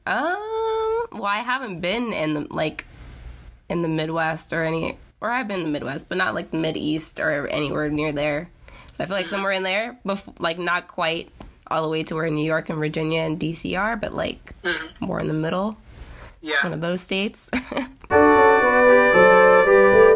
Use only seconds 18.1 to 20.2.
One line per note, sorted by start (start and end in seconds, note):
18.10 18.35 D4
18.10 18.86 F#4
18.10 18.62 A4
18.10 20.16 D5
18.35 18.60 C#4
18.60 19.12 B3
18.60 19.13 B4
18.88 19.13 G4
19.13 19.65 F#3
19.13 19.65 A4
19.13 19.65 C5
19.65 19.90 G3
19.65 20.16 G4
19.65 20.16 B4
19.92 20.16 A3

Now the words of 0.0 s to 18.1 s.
Um, well, I haven't been in the, like, in the Midwest or any, or I've been in the Midwest, but not like the Mid East or anywhere near there. So I feel like somewhere in there, bef- like not quite all the way to where New York and Virginia and DC are, but like Mhm. more in the middle, Yeah. one of those states.